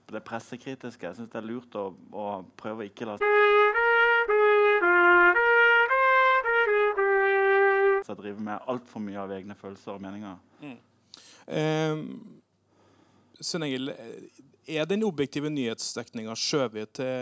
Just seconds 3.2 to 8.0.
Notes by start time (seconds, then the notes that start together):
3.20 G#4
3.73 A#4
4.28 G#4
4.81 F4
5.34 A#4
5.89 C5
6.43 A#4
6.66 G#4
6.96 G4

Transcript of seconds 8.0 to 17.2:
seg drive med altfor mye av egne følelser og meninger. Mm. Eh, Egil, er den objektive nyhetsdekninga skjøvet